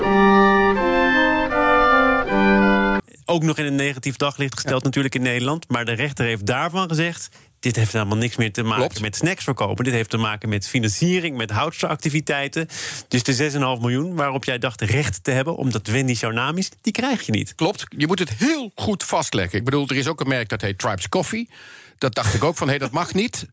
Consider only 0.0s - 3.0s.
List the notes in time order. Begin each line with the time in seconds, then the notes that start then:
0.00 G3 G4 D5 A#5
0.75 C4 F4 C5 A5
1.11 D#4
1.49 B3 D4 D5 F5
1.87 C4
2.25 G3 D4 B4 G5
2.60 F5